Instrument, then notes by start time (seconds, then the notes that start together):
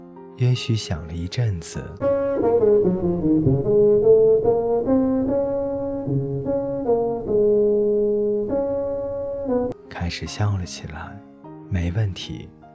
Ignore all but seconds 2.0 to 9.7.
tuba
2.00 C#4
2.42 A#3
2.59 G#3
2.83 F#3
3.02 F3
3.20 D#3
3.44 C#3
3.63 G#3
4.02 A3
4.43 A#3
4.85 C4
5.27 C#4
6.06 C#3
6.44 C#4
6.85 A#3
7.26 G#3
8.49 C#4
9.48 B3